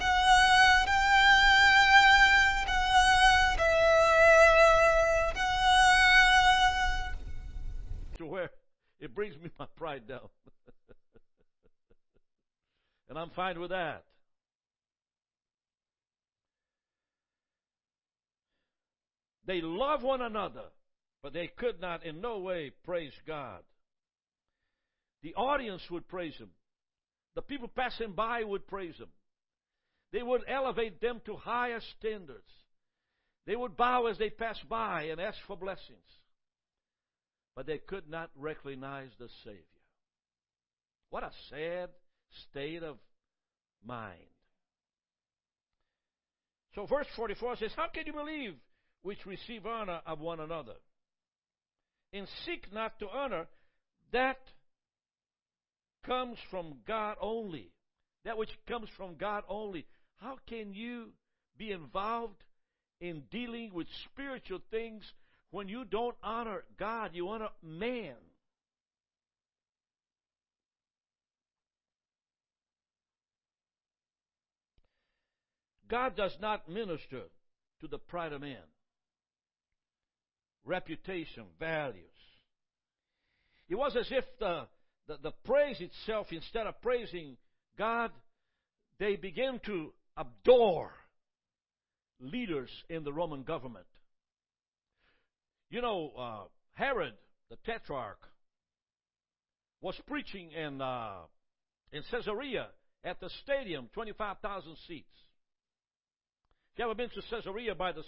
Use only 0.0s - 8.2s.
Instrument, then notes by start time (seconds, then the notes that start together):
violin
0.00 F#5
0.86 G5
2.67 F#5
3.58 E5
5.34 F#5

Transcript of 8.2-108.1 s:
to where it brings me my pride down. and I'm fine with that. They love one another, but they could not in no way praise God. The audience would praise Him. The people passing by would praise Him. They would elevate them to higher standards. They would bow as they passed by and ask for blessings. But they could not recognize the Savior. What a sad state of mind. So verse 44 says, How can you believe which receive honor of one another? And seek not to honor that comes from God only. That which comes from God only. How can you be involved in dealing with spiritual things when you don't honor God? You honor man. God does not minister to the pride of man. Reputation, values. It was as if the, the, the praise itself, instead of praising God, they began to adore leaders in the Roman government. You know, uh, Herod, the tetrarch, was preaching in, uh, in Caesarea at the stadium, 25,000 seats. If you ever been to Caesarea by the